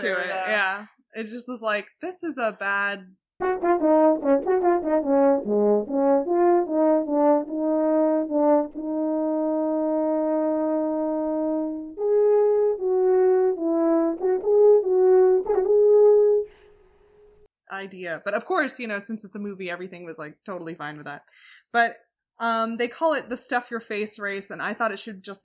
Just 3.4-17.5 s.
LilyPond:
\new Staff \with { instrumentName = "horn" } { \time 4/4 \tempo 4 = 147 fis'8 f'8 dis'4 cis'8 fis'8 f'8 dis'8 | cis'4 gis4 cis'4 f'4 | dis'4 d'4 dis'2 | d'4 dis'2.~ |
dis'1~ | dis'4 gis'2 fis'4~ | fis'4 e'4. fis'8 gis'4 | fis'4. gis'16 fis'16 gis'2 | }